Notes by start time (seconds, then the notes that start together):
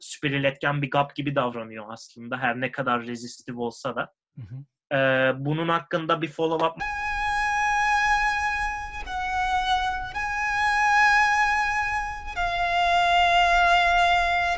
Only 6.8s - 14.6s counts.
6.80 G#5
9.05 F#5
10.13 G#5
12.36 F5